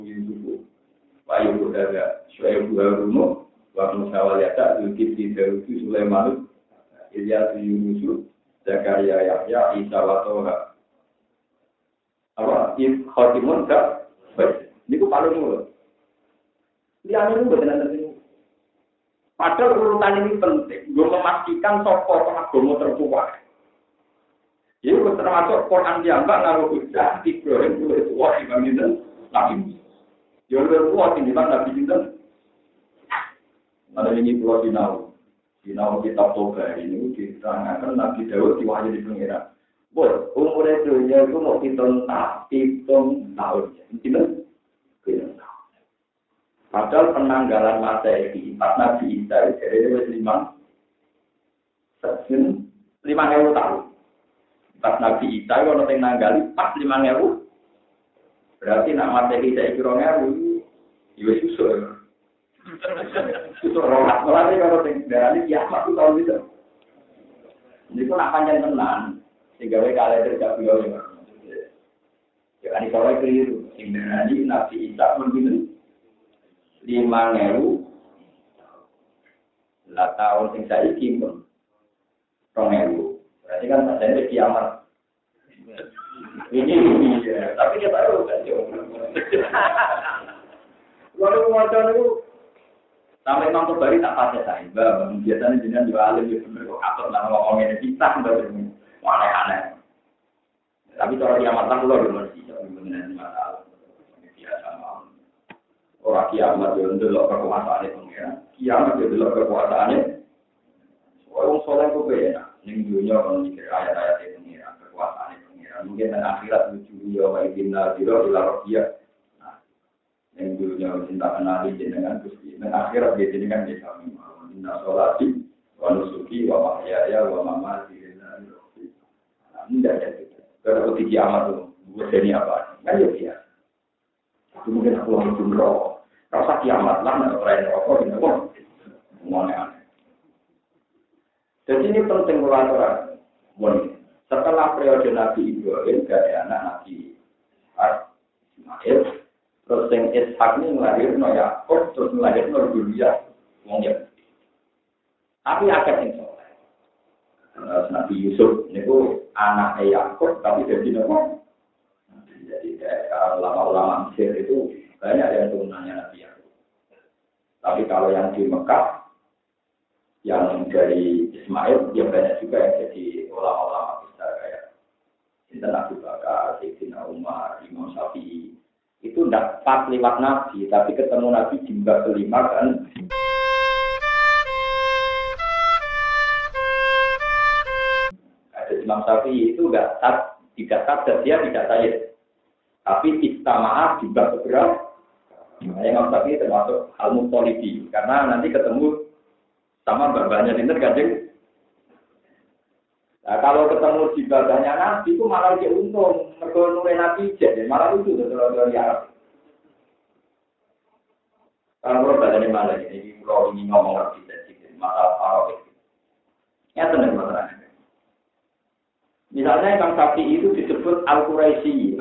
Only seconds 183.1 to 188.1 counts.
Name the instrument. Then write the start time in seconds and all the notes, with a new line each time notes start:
oboe
183.10 C5
184.00 D5
184.45 C5
185.38 E5
185.80 D5
186.54 C5
187.19 D5
187.65 C5